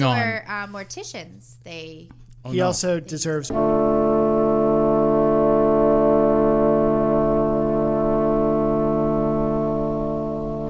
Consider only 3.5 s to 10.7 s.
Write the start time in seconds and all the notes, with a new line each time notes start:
3.50 D3 A3 F4 D5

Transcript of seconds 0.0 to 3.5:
on. or uh, morticians. They he no. also deserves